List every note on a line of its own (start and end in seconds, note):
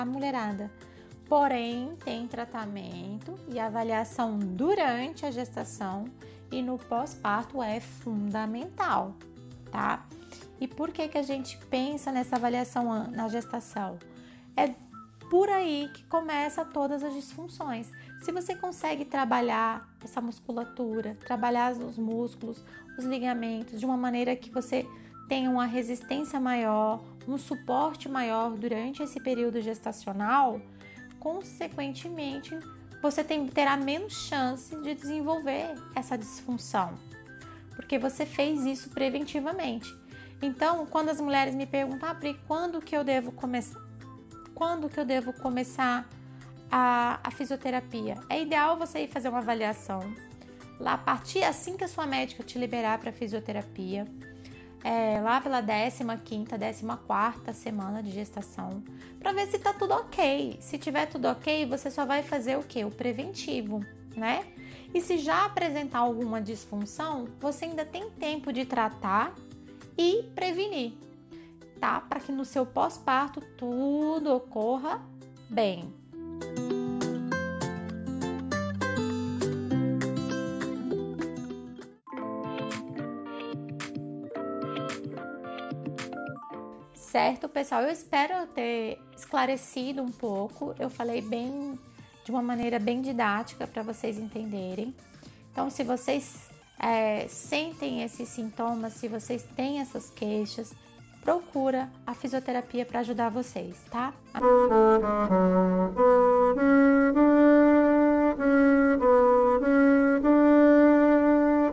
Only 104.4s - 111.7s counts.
104.40 104.68 B3
104.68 104.99 A3
105.01 105.28 G#3
105.28 105.89 F#3
105.95 106.55 B3
106.55 107.13 C#4
107.13 108.36 D4
108.37 108.98 C#4
108.99 109.60 B3
109.60 110.21 C#4
110.22 111.72 D4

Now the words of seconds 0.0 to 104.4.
mulherada? Porém, tem tratamento e avaliação durante a gestação e no pós-parto é fundamental, tá? E por que que a gente pensa nessa avaliação na gestação? É por aí que começa todas as disfunções. Se você consegue trabalhar essa musculatura, trabalhar os músculos, os ligamentos de uma maneira que você tenha uma resistência maior, um suporte maior durante esse período gestacional, consequentemente, você tem, terá menos chance de desenvolver essa disfunção, porque você fez isso preventivamente. Então, quando as mulheres me perguntam, ah, Pri, quando que eu devo começar? Quando que eu devo começar a, a fisioterapia? É ideal você ir fazer uma avaliação lá a partir assim que a sua médica te liberar para fisioterapia é, lá pela 15 quinta, 14 quarta semana de gestação, para ver se tá tudo ok. Se tiver tudo ok, você só vai fazer o que? O preventivo, né? E se já apresentar alguma disfunção, você ainda tem tempo de tratar e prevenir, tá? Para que no seu pós-parto tudo ocorra bem. Certo, pessoal? Eu espero ter esclarecido um pouco. Eu falei bem de uma maneira bem didática para vocês entenderem. Então, se vocês é, sentem esses sintomas, se vocês têm essas queixas, procura a fisioterapia para ajudar vocês, tá? A